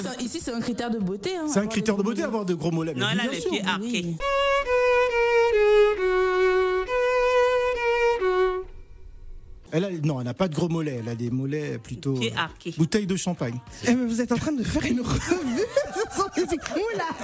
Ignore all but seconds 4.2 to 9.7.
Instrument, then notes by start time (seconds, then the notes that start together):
violin
4.20 C#5
4.65 B4
5.09 A#4
5.52 G#4
5.97 F#4
6.86 B4
7.74 A#4
8.19 F#4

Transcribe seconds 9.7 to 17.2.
Elle a, non, elle n'a pas de gros mollets. Elle a des mollets plutôt. Pieds euh, arqués. Bouteille de champagne. Eh, mais vous êtes en train de faire une revue Moula,